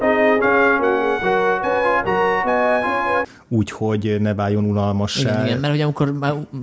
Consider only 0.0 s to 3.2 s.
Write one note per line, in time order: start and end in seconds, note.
0.00 0.41 C4
0.00 0.38 D#4
0.00 0.80 G#4
0.00 0.41 D#5
0.38 1.20 C#4
0.38 0.79 C#4
0.38 0.81 F5
0.79 1.19 A#3
0.79 0.99 F#4
0.79 1.62 F#5
0.99 1.19 G#4
1.21 1.62 F#3
1.21 1.84 F#4
1.21 1.60 A#4
1.60 2.03 C#4
1.60 2.01 B4
1.60 2.03 G#5
1.84 2.04 F4
2.02 2.44 F#3
2.02 2.82 F#4
2.02 2.42 A#4
2.02 2.46 A#5
2.44 2.84 B3
2.44 2.85 D#5
2.44 3.25 G#5
2.82 3.25 C#4
2.82 3.23 F4
2.82 3.05 C#5
3.06 3.25 B4